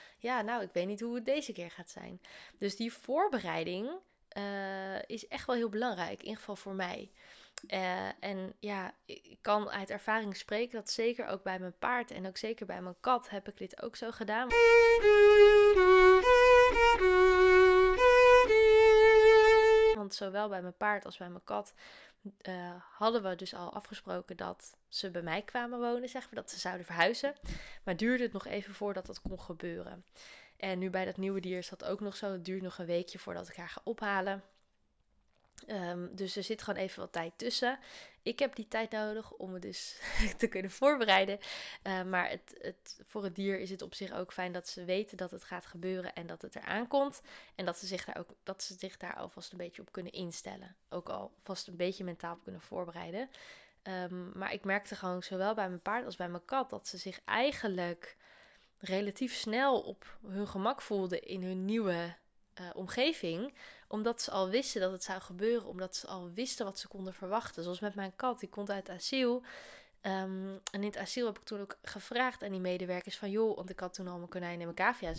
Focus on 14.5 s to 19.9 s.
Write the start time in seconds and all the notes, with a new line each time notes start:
14.50 A#4
15.01 G#4
15.75 F#4
16.22 B4
16.73 A#4
16.98 F#4
17.97 B4
18.47 A4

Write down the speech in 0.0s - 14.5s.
Ja, nou, ik weet niet hoe het deze keer gaat zijn. Dus die voorbereiding uh, is echt wel heel belangrijk, in ieder geval voor mij. Uh, en ja, ik kan uit ervaring spreken dat zeker ook bij mijn paard en ook zeker bij mijn kat heb ik dit ook zo gedaan.